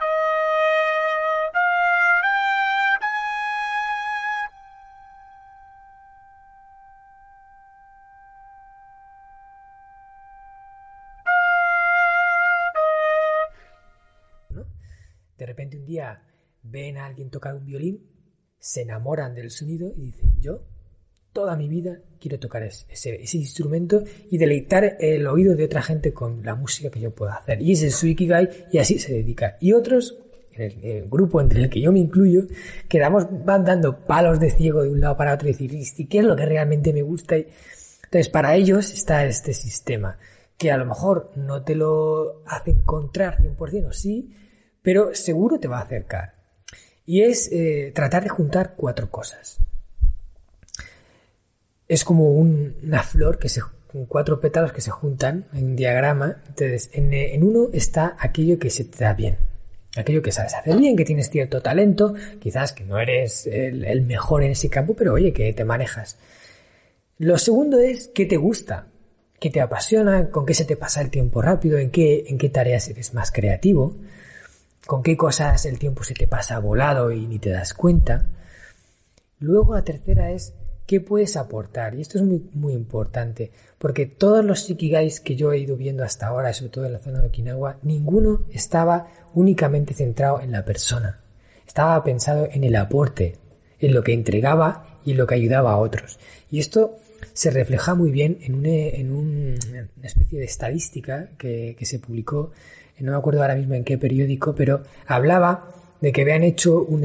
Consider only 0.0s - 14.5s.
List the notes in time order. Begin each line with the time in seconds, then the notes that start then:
0.00 D#5
1.54 F5
2.23 G5
3.00 G#5
4.49 G5
11.26 F5
12.74 D#5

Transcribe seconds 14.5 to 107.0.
¿no? De repente un día ven a alguien tocar un violín, se enamoran del sonido y dicen, yo toda mi vida quiero tocar ese, ese, instrumento y deleitar el oído de otra gente con la música que yo pueda hacer. Y ese es su Ikigai y así se dedica. Y otros, en el, grupo entre el que yo me incluyo, quedamos, van dando palos de ciego de un lado para otro y decir, ¿y qué es lo que realmente me gusta? Entonces, para ellos está este sistema que a lo mejor no te lo hace encontrar 100% o sí, pero seguro te va a acercar. Y es eh, tratar de juntar cuatro cosas. Es como una flor que se con cuatro pétalos que se juntan en un diagrama. Entonces, en, uno está aquello que se te da bien, aquello que sabes hacer bien, que tienes cierto talento, quizás que no eres el, el mejor en ese campo, pero oye, que te manejas. Lo segundo es qué te gusta, qué te apasiona, con qué se te pasa el tiempo rápido, en qué, en qué tareas eres más creativo, con qué cosas el tiempo se te pasa volado y ni te das cuenta. Luego la tercera es qué puedes aportar. Y esto es muy, muy importante, porque todos los Ikigais que yo he ido viendo hasta ahora, sobre todo en la zona de Okinawa, ninguno estaba únicamente centrado en la persona. Estaba pensado en el aporte, en lo que entregaba y en lo que ayudaba a otros. Y esto se refleja muy bien en, una especie de estadística que, se publicó, no me acuerdo ahora mismo en qué periódico, pero hablaba de que habían hecho un